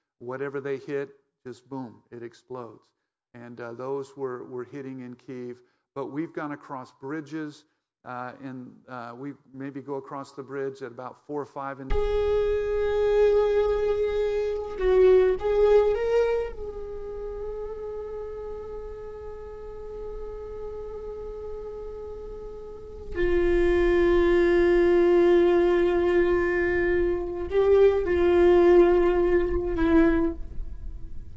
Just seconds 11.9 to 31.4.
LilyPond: \new Staff \with { instrumentName = "viola" } { \time 4/4 \tempo 4 = 104 gis'1~ | gis'4 fis'4 gis'4 ais'4 | gis'1~ | gis'1~ |
gis'2.~ gis'8 f'8~ | f'1~ | f'2. g'4 | f'2. e'4 | }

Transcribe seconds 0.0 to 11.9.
Whatever they hit, just boom, it explodes. And uh, those were, were hitting in Kiev. But we've gone across bridges. Uh, and uh, we maybe go across the bridge at about 4 or 5 in